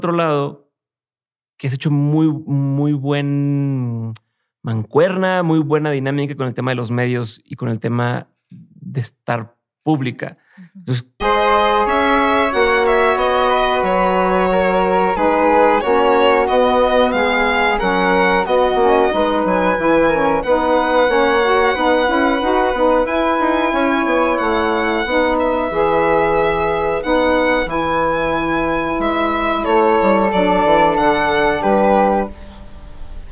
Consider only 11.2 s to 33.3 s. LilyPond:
<<
  \new Staff \with { instrumentName = "violin" } { \time 4/4 \tempo 4 = 91 dis''4 e''4 fis''8 e''8 dis''4 | cis''2 b'4 cis''4 | dis''4 f''4 fis''4 dis''4~ | dis''8 gis''4. fis''2~ |
fis''2 gis''2 | fis''4. e''2~ e''8 | fis''4 gis''2 e''4 | cis''4 d''4 fis''4 b'4 | }
  \new Staff \with { instrumentName = "flute" } { \time 4/4 c''4 cis''2~ cis''8 b'8~ | b'4 ais'4 gis'4 fis'4~ | fis'4 gis'4 ais'4 fis'4 | b'4. ais'8 b'4 cis''4 |
b'2. cis''4~ | cis''4 b'2.~ | b'1 | a'2. g'4 | }
  \new Staff \with { instrumentName = "saxophone" } { \time 4/4 gis'2 fis'2~ | fis'2 dis'4 cis'4 | b2 cis'4 b8 cis'8 | dis'4 e'8 cis'8 dis'4 cis'8 fis'8 |
dis'8 e'8 fis'8 dis'8 e'2~ | e'4 dis'4 gis'2 | dis'4 e'2.~ | e'4 d'2. | }
  \new Staff \with { instrumentName = "bassoon" } { \time 4/4 gis4 cis'4 ais4 b4 | fis2 gis4 ais4 | b4 gis4 fis4 b8 ais8 | gis8 fis8 e4 b4 ais4 |
b8 cis'8 dis'8 b8 e'8 dis'8 cis'8 b8 | a4 b4 e2 | b4 e2 gis4 | a8 g8 fis8 e8 d4 g4 | }
>>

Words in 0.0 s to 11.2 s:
otro lado que has hecho muy, muy buen mancuerna, muy buena dinámica con el tema de los medios y con el tema de estar pública. Entonces,